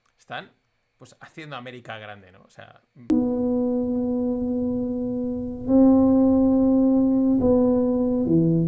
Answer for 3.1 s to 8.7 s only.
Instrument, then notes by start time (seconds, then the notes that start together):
tuba
3.10 B3
5.67 C4
7.40 B3
8.25 E3